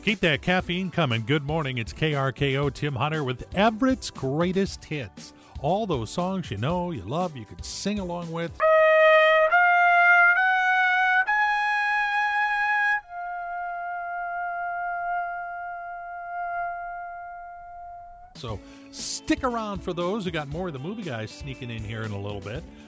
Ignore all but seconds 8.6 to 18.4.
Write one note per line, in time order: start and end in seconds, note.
8.60 9.48 D#5
9.50 10.35 F5
10.35 11.24 F#5
11.26 13.02 G#5
13.02 18.31 F5